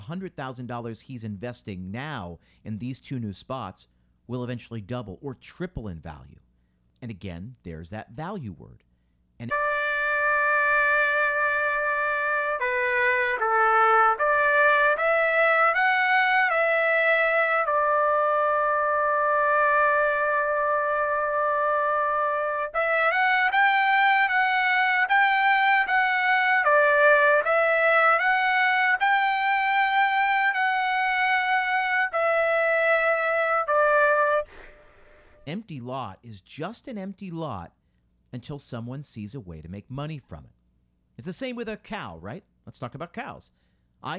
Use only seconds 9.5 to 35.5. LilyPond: \new Staff \with { instrumentName = "trumpet" } { \time 4/4 \tempo 4 = 77 d''1 | b'4 a'4 d''4 e''4 | fis''4 e''4. d''4.~ | d''1~ |
d''4 e''8 fis''8 g''4 fis''4 | g''4 fis''4 d''4 e''4 | fis''4 g''2 fis''4~ | fis''4 e''2 d''4 | }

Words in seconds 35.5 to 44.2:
empty lot is just an empty lot until someone sees a way to make money from it. It's the same with a cow, right? Let's talk about cows. I